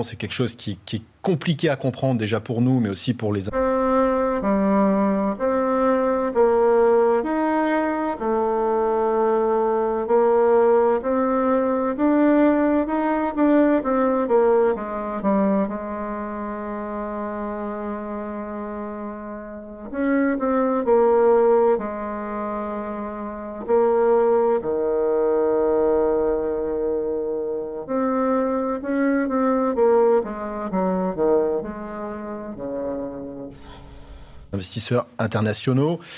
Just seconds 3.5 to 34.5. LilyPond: \new Staff \with { instrumentName = "bassoon" } { \time 4/4 \tempo 4 = 64 c'4 g4 c'4 ais4 | dis'4 a2 ais4 | c'4 d'4 dis'8 d'8 c'8 ais8 | gis8 g8 gis2.~ |
gis4. cis'8 c'8 ais4 gis8~ | gis4. ais4 dis4.~ | dis2 c'4 cis'8 c'8 | ais8 gis8 fis8 dis8 gis4 cis4 | }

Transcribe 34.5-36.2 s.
investisseurs internationaux.